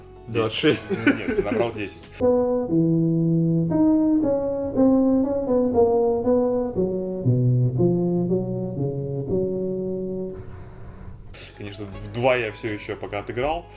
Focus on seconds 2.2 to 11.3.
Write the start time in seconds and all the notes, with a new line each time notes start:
2.20 B3
2.68 E3
3.70 D#4
4.22 C#4
4.75 C4
5.23 C#4
5.47 B3
5.73 A#3
6.24 B3
6.75 F#3
7.24 B2
7.78 F3
8.28 F#3
8.76 C#3
9.29 F#3